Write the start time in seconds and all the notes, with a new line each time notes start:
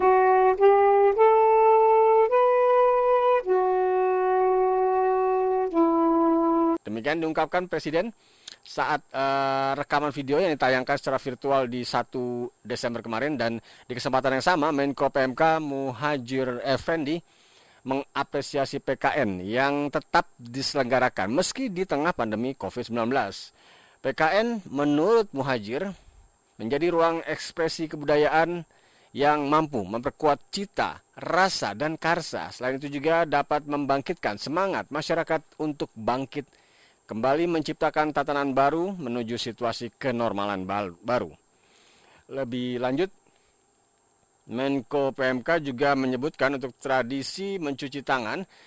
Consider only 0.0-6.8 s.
0.00 F#4
0.57 G4
1.15 A4
2.28 B4
3.43 F#4
5.69 E4